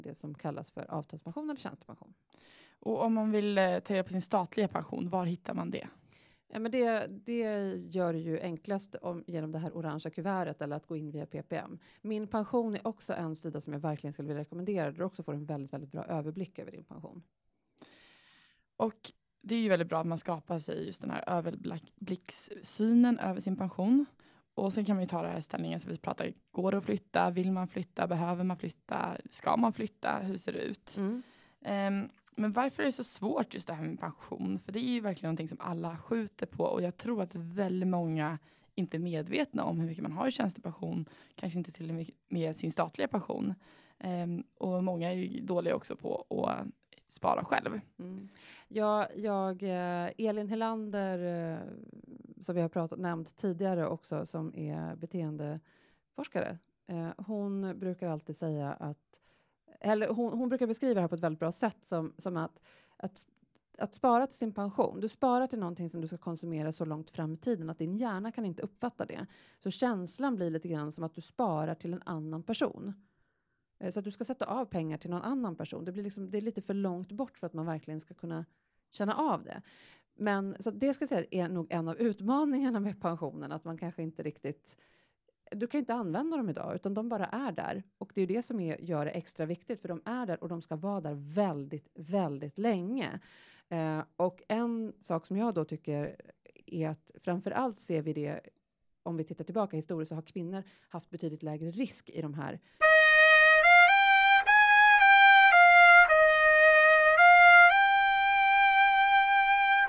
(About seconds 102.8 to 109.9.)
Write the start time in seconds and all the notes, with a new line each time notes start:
102.81 D#5
103.62 F5
103.88 G5
104.46 G#5
104.99 G5
105.51 F5
106.08 D#5
107.17 F5
107.69 G5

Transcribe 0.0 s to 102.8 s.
det som kallas för avtalspension eller tjänstepension. Och om man vill eh, ta reda på sin statliga pension, var hittar man det? Ja, men det, det gör det ju enklast om, genom det här orangea kuvertet eller att gå in via PPM. Min pension är också en sida som jag verkligen skulle vilja rekommendera, där du också får en väldigt, väldigt bra överblick över din pension. Och det är ju väldigt bra att man skapar sig just den här överblickssynen över sin pension. Och sen kan man ju ta det här ställningen som vi pratar, går det att flytta? Vill man flytta? Behöver man flytta? Ska man flytta? Hur ser det ut? Mm. Um, men varför är det så svårt just det här med pension? För det är ju verkligen någonting som alla skjuter på och jag tror att väldigt många inte är medvetna om hur mycket man har i tjänstepension, kanske inte till och med sin statliga pension. Um, och många är ju dåliga också på att spara själv. Mm. Ja, jag, eh, Elin Helander, eh, som vi har pratat, nämnt tidigare också, som är beteendeforskare, eh, hon brukar alltid säga att, eller hon, hon brukar beskriva det här på ett väldigt bra sätt, som, som att, att att spara till sin pension, du sparar till någonting som du ska konsumera så långt fram i tiden att din hjärna kan inte uppfatta det. Så känslan blir lite grann som att du sparar till en annan person. Eh, så att du ska sätta av pengar till någon annan person. Det, blir liksom, det är lite för långt bort för att man verkligen ska kunna känna av det. Men så det ska jag säga är nog en av utmaningarna med pensionen, att man kanske inte riktigt du kan inte använda dem idag, utan de bara är där. Och det är det som är, gör det extra viktigt, för de är där och de ska vara där väldigt, väldigt länge. Eh, och en sak som jag då tycker är att framför allt ser vi det om vi tittar tillbaka historiskt så har kvinnor haft betydligt lägre risk i de här